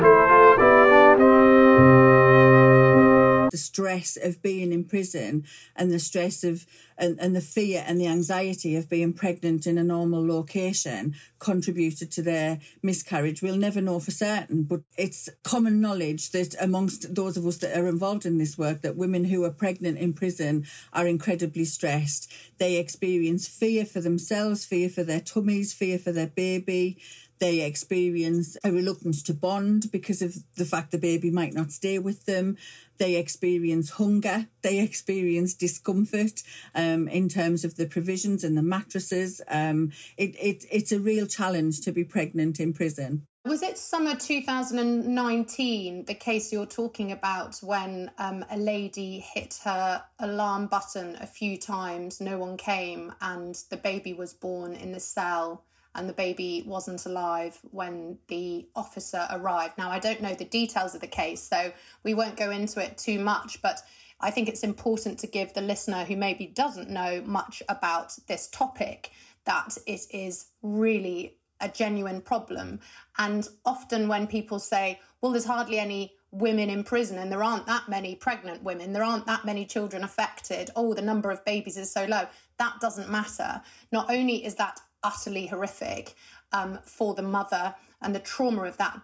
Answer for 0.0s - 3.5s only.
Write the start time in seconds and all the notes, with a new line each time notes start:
0.00 A3 E4 A4 C5
0.28 F4
0.57 B3 E4 G4 D5
0.89 D4
1.17 C4 D#5
1.77 C3
2.93 C4